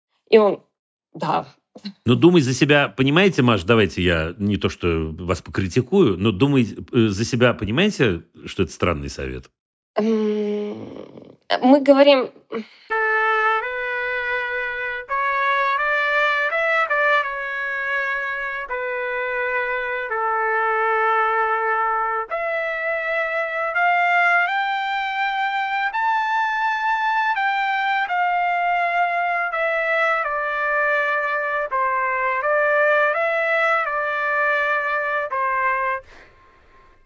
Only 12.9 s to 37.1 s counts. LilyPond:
\new Staff \with { instrumentName = "trumpet" } { \time 4/4 \tempo 4 = 83 a'4 b'2 cis''4 | d''4 e''8 d''8 cis''2 | b'2 a'2~ | a'4 e''2 f''4 |
g''2 a''2 | g''4 f''2 e''4 | d''2 c''4 d''4 | e''4 d''2 c''4 | }